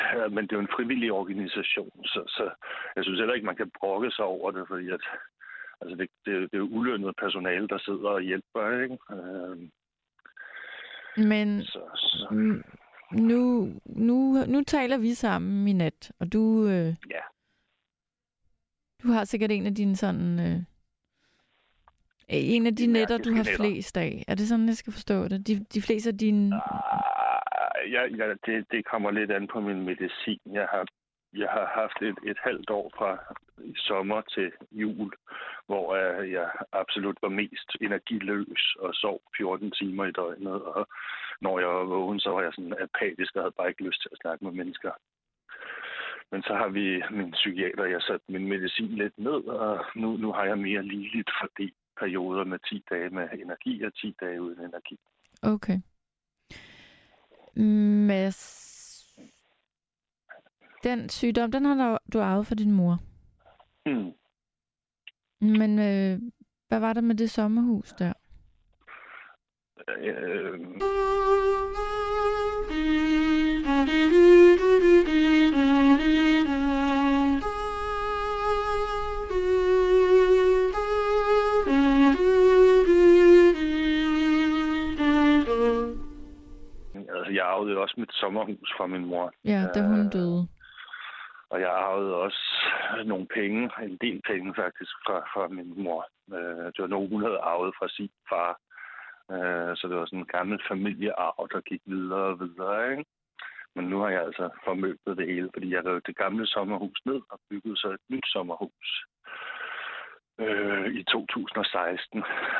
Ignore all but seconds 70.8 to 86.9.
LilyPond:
\new Staff \with { instrumentName = "viola" } { \time 4/4 \tempo 4 = 127 g'2 gis'2 | dis'2 cis'8 dis'8 f'4 | fis'8 f'8 dis'4 cis'4 dis'4 | cis'2 gis'2~ |
gis'2 fis'2~ | fis'4 gis'2 cis'4 | fis'4. f'4. dis'4~ | dis'2 d'4 ais4 | }